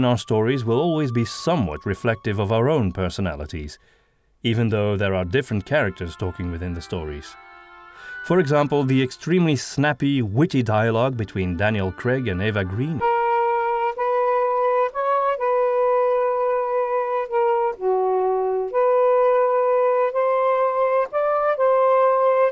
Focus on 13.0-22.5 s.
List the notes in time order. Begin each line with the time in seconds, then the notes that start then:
13.00 A#4
13.96 B4
14.92 C#5
15.37 B4
17.27 A#4
17.76 F#4
18.71 B4
20.12 C5
21.11 D5
21.56 C5